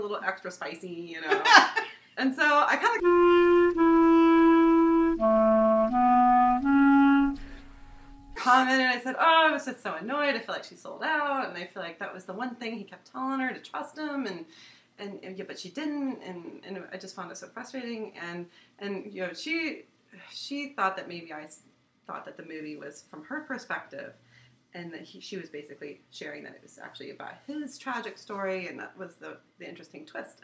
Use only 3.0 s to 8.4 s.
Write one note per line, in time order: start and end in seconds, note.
3.00 3.72 F4
3.74 5.17 E4
5.17 5.88 A3
5.88 6.59 B3
6.59 7.32 C#4